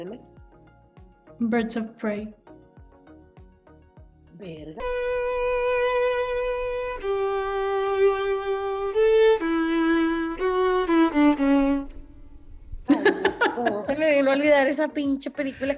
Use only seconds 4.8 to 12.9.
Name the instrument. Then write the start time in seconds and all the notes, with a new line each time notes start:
violin
4.80 B4
7.01 G4
8.93 A4
9.40 E4
10.39 F#4
10.87 E4
11.12 D4
11.37 C#4